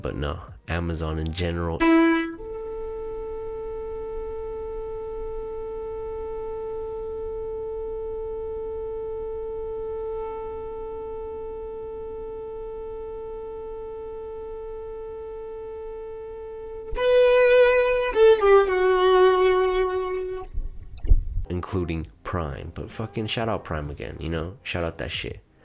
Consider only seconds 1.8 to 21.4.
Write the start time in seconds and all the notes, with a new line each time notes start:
1.80 E4
2.37 A4
16.96 B4
18.13 A4
18.40 G4
18.68 F#4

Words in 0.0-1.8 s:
but no, Amazon in general,